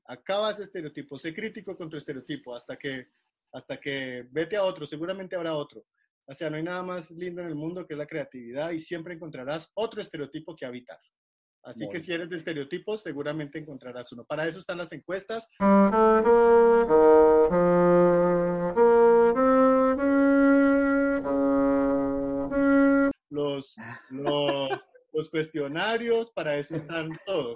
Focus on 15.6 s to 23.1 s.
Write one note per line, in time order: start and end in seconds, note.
15.60 15.91 G3
15.91 16.22 A3
16.23 16.86 A#3
16.87 17.49 D#3
17.49 18.74 F3
18.74 19.34 A#3
19.34 19.96 C4
19.96 21.21 C#4
21.22 22.48 C#3
22.49 23.11 C#4